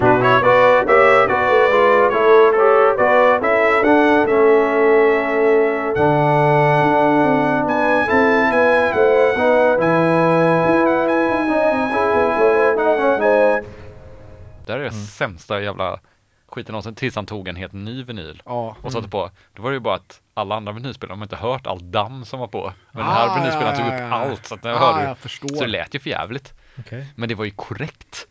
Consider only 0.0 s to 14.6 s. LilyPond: <<
  \new Staff \with { instrumentName = "trumpet" } { \time 4/4 \tempo 4 = 141 b'8 cis''8 d''4 e''4 d''4~ | d''4 cis''4 a'4 d''4 | e''4 fis''4 e''2~ | e''2 fis''2~ |
fis''2 gis''4 a''4 | gis''4 fis''2 gis''4~ | gis''4. fis''8 gis''2~ | gis''2 fis''4 gis''4 | }
  \new Staff \with { instrumentName = "horn" } { \time 4/4 fis'4 b'4 cis''4 b'4~ | b'4 a'4 cis''4 b'4 | a'1~ | a'1~ |
a'2 b'4 a'4 | b'4 c''4 b'2~ | b'2. dis''4 | gis'4 cis''8 c''8 dis''8 cis''8 c''4 | }
  \new Staff \with { instrumentName = "trombone" } { \time 4/4 d'8 e'8 fis'4 g'4 fis'4 | f'4 e'4 g'4 fis'4 | e'4 d'4 cis'2~ | cis'2 d'2~ |
d'2. e'4~ | e'2 dis'4 e'4~ | e'2. dis'4 | e'2 dis'8 cis'8 dis'4 | }
  \new Staff \with { instrumentName = "tuba" } { \time 4/4 b,4 b4 ais4 b8 a8 | gis4 a2 b4 | cis'4 d'4 a2~ | a2 d2 |
d'4 c'4 b4 c'4 | b4 a4 b4 e4~ | e4 e'4. dis'8 cis'8 c'8 | cis'8 b8 a2 gis4 | }
>>